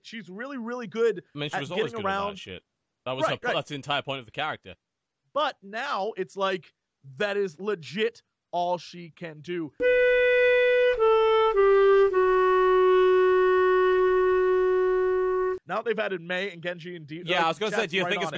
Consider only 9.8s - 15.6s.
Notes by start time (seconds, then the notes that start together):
9.80 B4
10.96 A4
11.54 G4
12.10 F#4